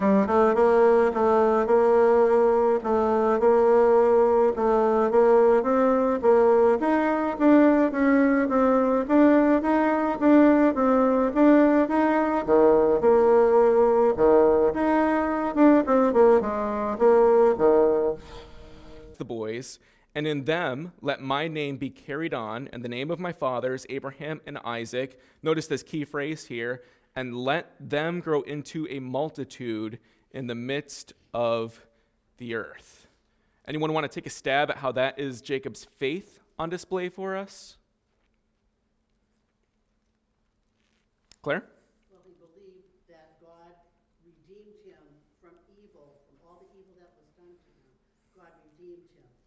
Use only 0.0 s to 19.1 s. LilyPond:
\new Staff \with { instrumentName = "bassoon" } { \time 4/4 \tempo 4 = 106 g8 a8 ais4 a4 ais4~ | ais4 a4 ais2 | a4 ais4 c'4 ais4 | dis'4 d'4 cis'4 c'4 |
d'4 dis'4 d'4 c'4 | d'4 dis'4 dis4 ais4~ | ais4 dis4 dis'4. d'8 | c'8 ais8 gis4 ais4 dis4 | }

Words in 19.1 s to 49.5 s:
the boys, and in them let my name be carried on, and the name of my fathers, Abraham and Isaac. Notice this key phrase here, and let them grow into a multitude in the midst of the earth. Anyone want to take a stab at how that is Jacob's faith on display for us? Claire? Well, he believed that God redeemed him from evil, from all the evil that was done to him. God redeemed him.